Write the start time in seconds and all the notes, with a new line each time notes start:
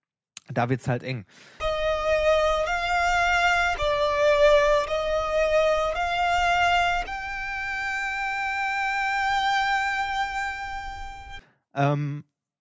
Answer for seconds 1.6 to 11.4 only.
1.60 D#5
2.66 F5
3.78 D5
4.87 D#5
5.94 F5
7.06 G5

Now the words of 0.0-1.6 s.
da wird's halt eng.